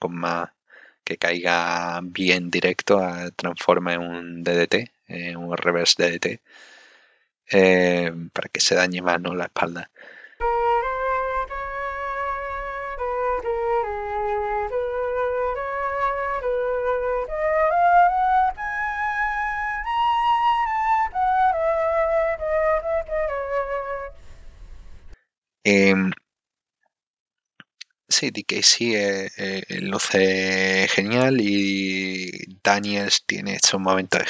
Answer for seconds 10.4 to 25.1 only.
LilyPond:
\new Staff \with { instrumentName = "flute" } { \time 4/4 \tempo 4 = 140 ais'4 c''4. cis''4.~ | cis''2 b'4 ais'4 | gis'2 b'2 | cis''2 b'2 |
dis''4 f''4 fis''4 gis''4~ | gis''2 ais''2 | a''4 fis''4 e''2 | dis''4 e''8 dis''8 cis''2 | }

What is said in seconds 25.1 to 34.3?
Em, Sí, DKC eh, eh, luce genial y Daniels tiene estos momentos de